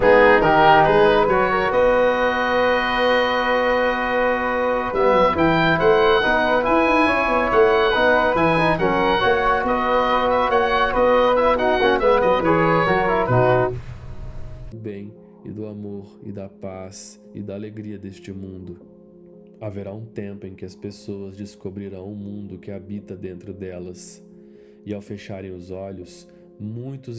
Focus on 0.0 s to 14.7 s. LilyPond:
<<
  \new Staff \with { instrumentName = "oboe" } { \time 4/4 \tempo 4 = 140 gis'4 ais'4 b'4 cis''4 | dis''1~ | dis''2.~ dis''8 e''8~ | e''8 g''4 fis''2 gis''8~ |
gis''4. fis''2 gis''8~ | gis''8 fis''2 dis''4. | e''8 fis''4 dis''4 e''8 fis''4 | e''8 dis''8 cis''2 b'4 | }
  \new Staff \with { instrumentName = "flute" } { \time 4/4 dis'4 g'4 gis'8 b'4 ais'8 | b'1~ | b'1~ | b'4. c''4 b'4.~ |
b'8 cis''2 b'4.~ | b'8 ais'4 cis''4 b'4.~ | b'8 cis''4 b'4. fis'4 | b'2 ais'4 fis'4 | }
  \new Staff \with { instrumentName = "trombone" } { \time 4/4 b4 dis'2 fis'4~ | fis'1~ | fis'2.~ fis'8 b8~ | b8 e'2 dis'4 e'8~ |
e'2~ e'8 dis'4 e'8 | dis'8 cis'4 fis'2~ fis'8~ | fis'2~ fis'8 e'8 dis'8 cis'8 | b4 gis'4 fis'8 e'8 dis'4 | }
  \new Staff \with { instrumentName = "tuba" } { \time 4/4 gis4 dis4 gis4 fis4 | b1~ | b2.~ b8 g8 | fis8 e4 a4 b4 e'8 |
dis'8 cis'8 b8 a4 b4 e8~ | e8 fis4 ais4 b4.~ | b8 ais4 b2 ais8 | gis8 fis8 e4 fis4 b,4 | }
>>